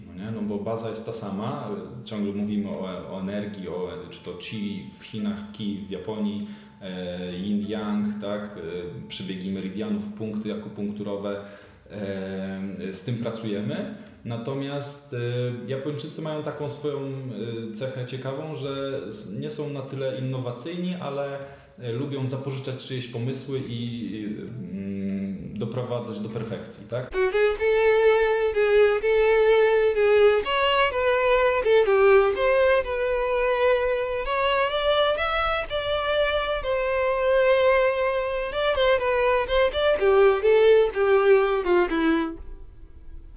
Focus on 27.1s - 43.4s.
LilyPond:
\new Staff \with { instrumentName = "violin" } { \time 4/4 \tempo 4 = 126 fis'8 gis'8 a'2 gis'4 | a'2 gis'4 cis''4 | b'4. a'8 g'4 c''4 | b'2. cis''4 |
d''4 e''4 d''2 | c''1 | d''8 c''8 b'4 c''8 d''8 g'4 | a'4 g'4. f'8 e'4 | }